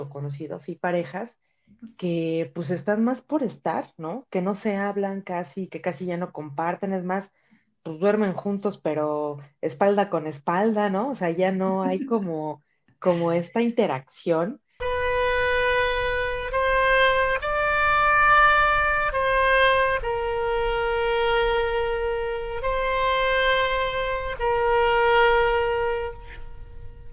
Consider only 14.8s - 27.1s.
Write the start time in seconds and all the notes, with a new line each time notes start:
14.80 B4
16.52 C5
17.41 D5
19.12 C5
20.03 A#4
22.62 C5
24.39 A#4